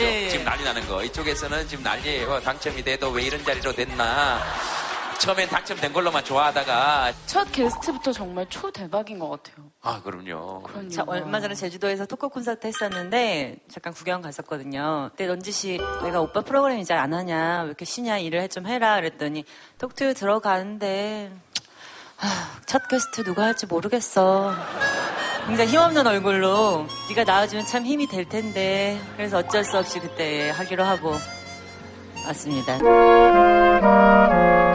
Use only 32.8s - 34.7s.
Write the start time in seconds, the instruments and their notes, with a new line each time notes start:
32.80 bassoon A#3, clarinet F4, oboe C#5, flute F5
33.32 bassoon G#3, oboe C5
33.79 bassoon G3, clarinet A#3, oboe A#4, flute D#5
34.28 bassoon F3, oboe G#4, flute C#5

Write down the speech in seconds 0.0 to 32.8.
예, 예. 지금 난리 나는 거. 이쪽에서는 지금 난리예요. 당첨이 돼도 왜 이런 자리로 됐나. 처음엔 당첨된 걸로만 좋아하다가 첫 게스트부터 정말 초대박인 것 같아요. 아 그럼요. 자, 얼마 전에 제주도에서 토크 콘서트 했었는데 잠깐 구경 갔었거든요. 그때 런지 씨 내가 오빠 프로그램 이제 안 하냐 왜 이렇게 쉬냐 일을 해좀 해라 그랬더니 톡투 들어가는데 아, 첫 게스트 누가 할지 모르겠어. 굉장히 힘없는 얼굴로 네가 나와주면 참 힘이 될 텐데 그래서 어쩔 수 없이 그때 하기로 하고 맞습니다.